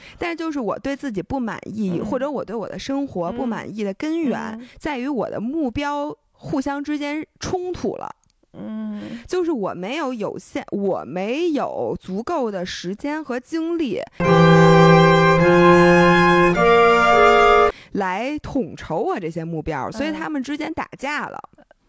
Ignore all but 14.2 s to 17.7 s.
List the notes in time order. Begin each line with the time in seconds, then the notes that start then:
14.20 E3 G4 C5 G5
15.39 F3 F4 G#5
16.54 A#3 A#4 D5 F5
17.13 G#4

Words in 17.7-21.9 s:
来统筹我这些目标，所以他们之间打架了。